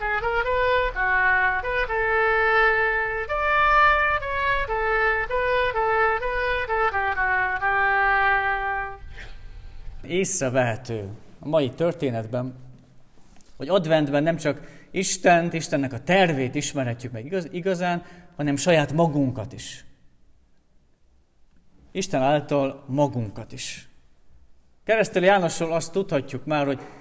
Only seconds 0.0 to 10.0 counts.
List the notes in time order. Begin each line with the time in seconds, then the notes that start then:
0.00 G#4
0.22 A#4
0.44 B4
0.95 F#4
1.63 B4
1.88 A4
3.28 D5
4.20 C#5
4.68 A4
5.29 B4
5.74 A4
6.20 B4
6.68 A4
6.92 G4
7.15 F#4
7.60 G4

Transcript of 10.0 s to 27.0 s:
észrevehető a mai történetben, hogy adventben nem csak Istent, Istennek a tervét ismerhetjük meg igaz, igazán, hanem saját magunkat is. Isten által magunkat is. Keresztelő Jánosról azt tudhatjuk már, hogy